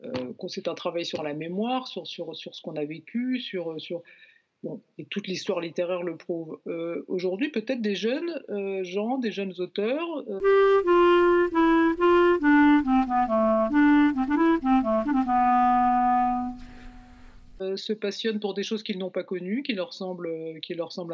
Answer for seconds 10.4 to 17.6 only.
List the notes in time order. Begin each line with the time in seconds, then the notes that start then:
10.40 G4
10.83 F4
11.51 E4
11.97 F4
12.39 D4
12.82 C4
13.06 B3
13.26 A3
13.70 D4
14.13 C4
14.27 D4
14.36 E4
14.61 C4
14.82 A3
15.05 D4
15.12 C4
15.24 B3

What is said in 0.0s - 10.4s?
c'est un travail sur la mémoire, sur, sur, sur ce qu'on a vécu, sur, sur bon, et toute l'histoire littéraire le prouve. Euh, aujourd'hui, peut-être des jeunes euh, gens, des jeunes auteurs